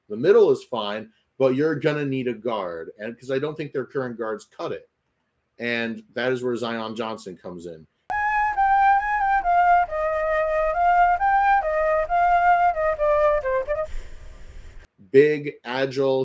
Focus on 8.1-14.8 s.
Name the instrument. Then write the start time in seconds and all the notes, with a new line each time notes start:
flute
8.10 G#5
8.56 G5
8.99 G#5
9.20 G5
9.43 F5
9.87 D#5
10.73 F5
11.19 G5
11.62 D#5
12.08 F5
12.73 D#5
12.97 D5
13.42 C5
13.67 D5
13.74 D#5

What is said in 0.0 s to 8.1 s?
The middle is fine, but you're gonna need a guard, and because I don't think their current guards cut it. And that is where Zion Johnson comes in.